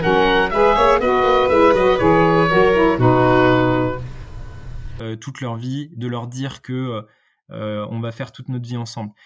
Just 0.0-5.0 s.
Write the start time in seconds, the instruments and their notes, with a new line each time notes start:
0.00 tuba F#3, saxophone C#4, violin A#4, oboe F#5
0.49 tuba G#3, saxophone G#4, violin B4, oboe E5
0.76 tuba A#3, violin C#5
1.00 tuba B3, saxophone F#4, violin B4, oboe D#5
1.23 tuba A#3
1.48 tuba G#3, saxophone E4, oboe E5
1.73 tuba F#3, saxophone F#4, oboe D#5
1.98 tuba E3, saxophone G#4, oboe C#5
2.48 tuba F#3, saxophone F#4, violin A#4
2.73 saxophone E4
2.97 tuba B2, saxophone D#4, violin F#4, oboe B4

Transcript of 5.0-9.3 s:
toute leur vie, de leur dire que on va faire toute notre vie ensemble.